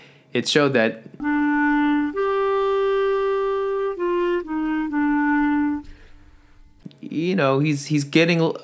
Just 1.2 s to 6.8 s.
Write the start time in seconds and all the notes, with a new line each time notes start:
1.20 D4
2.13 G4
3.96 F4
4.43 D#4
4.88 D4